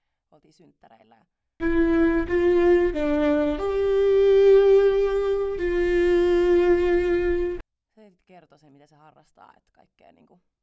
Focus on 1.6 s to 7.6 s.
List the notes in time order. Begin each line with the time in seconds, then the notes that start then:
1.60 E4
2.27 F4
2.93 D4
3.58 G4
5.58 F4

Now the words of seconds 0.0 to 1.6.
Oltiin synttäreillä ja